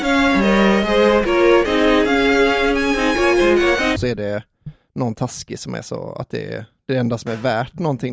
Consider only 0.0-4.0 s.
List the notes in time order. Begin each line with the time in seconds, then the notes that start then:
0.00 C#4 C#5 F5
0.35 G3
0.41 A#4 D#5
0.83 G#3 G#4 C5
1.24 A#3 F4 A#4 C#5
1.64 C4 D#4 G#4 D#5
2.05 C#4 F5
2.74 G#5
2.94 C4 D#4
3.14 A#3 F4 C#5
3.36 G#3 C5
3.55 A#3 C#5 F#5
3.77 C4 D#4 D#5